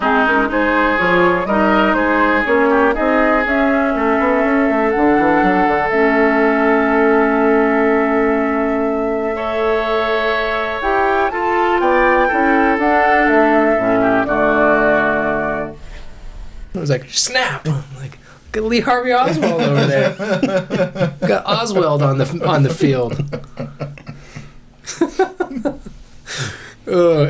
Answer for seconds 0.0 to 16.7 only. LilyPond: <<
  \new Staff \with { instrumentName = "flute" } { \time 4/4 \tempo 4 = 122 gis'8 ais'8 c''4 cis''4 dis''4 | c''4 cis''4 dis''4 e''4~ | e''2 fis''2 | e''1~ |
e''1~ | e''2 g''4 a''4 | g''2 fis''4 e''4~ | e''4 d''2. | }
  \new Staff \with { instrumentName = "oboe" } { \time 4/4 dis'4 gis'2 ais'4 | gis'4. g'8 gis'2 | a'1~ | a'1~ |
a'2. cis''4~ | cis''2. a'4 | d''4 a'2.~ | a'8 g'8 fis'2. | }
  \new Staff \with { instrumentName = "clarinet" } { \time 4/4 c'8 cis'8 dis'4 f'4 dis'4~ | dis'4 cis'4 dis'4 cis'4~ | cis'2 d'2 | cis'1~ |
cis'2. a'4~ | a'2 g'4 f'4~ | f'4 e'4 d'2 | cis'4 a2. | }
  \new Staff \with { instrumentName = "bassoon" } { \time 4/4 gis2 f4 g4 | gis4 ais4 c'4 cis'4 | a8 b8 cis'8 a8 d8 e8 fis8 d8 | a1~ |
a1~ | a2 e'4 f'4 | b4 cis'4 d'4 a4 | a,4 d2. | }
>>